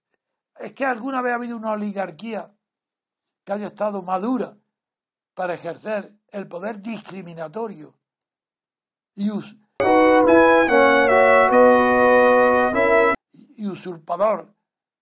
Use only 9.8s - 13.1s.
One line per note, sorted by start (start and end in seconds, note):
9.80 10.23 D#4
9.80 10.25 F#4
9.80 10.68 B4
9.80 10.22 F#5
10.25 10.67 E4
10.25 10.68 E4
10.25 10.69 G#5
10.68 11.50 A#3
10.68 11.09 C#4
10.68 11.48 C#5
10.68 11.08 F#5
11.08 12.72 F#4
11.08 11.49 E5
11.48 12.73 B3
11.48 12.73 B4
11.48 12.74 D#5
12.72 13.14 C#4
12.72 13.14 E4
12.72 13.15 A#4
12.72 13.15 E5